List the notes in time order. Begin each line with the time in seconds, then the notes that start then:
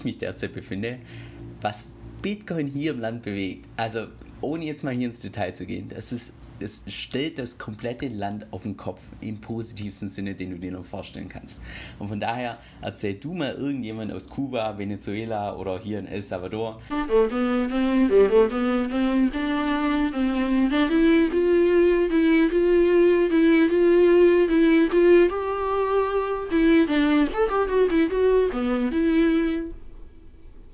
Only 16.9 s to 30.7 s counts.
16.90 D4
17.08 A3
17.30 B3
17.69 C4
18.09 G3
18.29 A3
18.50 B3
18.89 C4
19.33 D4
20.12 C4
20.71 D4
20.89 E4
21.32 F4
22.09 E4
22.51 F4
23.30 E4
23.69 F4
24.48 E4
24.91 F4
25.29 G4
26.51 E4
26.87 D4
27.33 A4
27.49 G4
27.68 F#4
27.90 E4
28.10 F#4
28.51 B3
28.91 E4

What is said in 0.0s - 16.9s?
mich derzeit befinde. Was Bitcoin hier im Land bewegt, also ohne jetzt mal hier ins Detail zu gehen, das ist es stellt das komplette Land auf den Kopf, im positivsten Sinne, den du dir noch vorstellen kannst. Und von daher erzähl du mal irgendjemand aus Kuba, Venezuela oder hier in El Salvador,